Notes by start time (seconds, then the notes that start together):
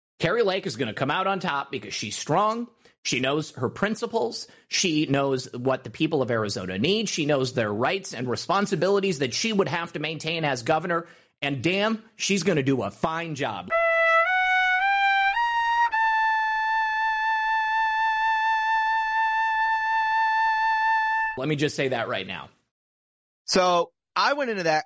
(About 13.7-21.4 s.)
13.70 E5
14.25 F#5
14.80 G5
15.34 A#5
15.91 A5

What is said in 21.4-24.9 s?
Let me just say that right now. So I went into that.